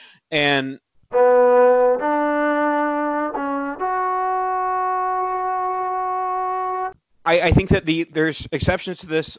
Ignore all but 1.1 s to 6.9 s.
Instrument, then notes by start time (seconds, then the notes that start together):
trombone
1.12 B3
1.99 D4
3.36 C#4
3.79 F#4